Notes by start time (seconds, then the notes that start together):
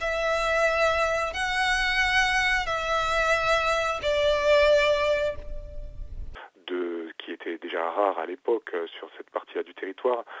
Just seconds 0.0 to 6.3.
0.00 E5
1.33 F#5
2.66 E5
4.02 D5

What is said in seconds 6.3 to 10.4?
de, qui étaient déjà rares à l'époque euh, sur cette partie-là du territoire,